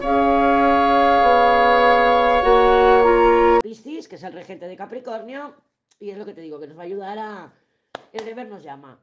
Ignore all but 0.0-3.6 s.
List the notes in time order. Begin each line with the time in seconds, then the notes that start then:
0.00 C#4 G#4 C#5 F5
1.21 B3
2.42 A#3 F#4 F#5
3.02 F4 A#5